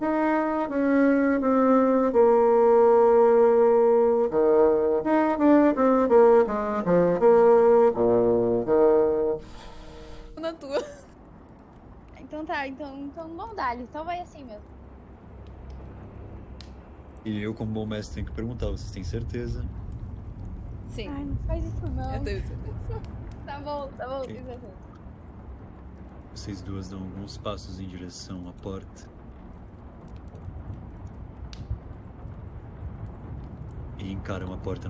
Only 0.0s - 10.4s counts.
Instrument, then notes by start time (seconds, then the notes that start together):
bassoon
0.00 D#4
0.69 C#4
1.40 C4
2.12 A#3
4.30 D#3
5.04 D#4
5.38 D4
5.75 C4
6.08 A#3
6.46 G#3
6.85 F3
7.19 A#3
7.94 A#2
8.65 D#3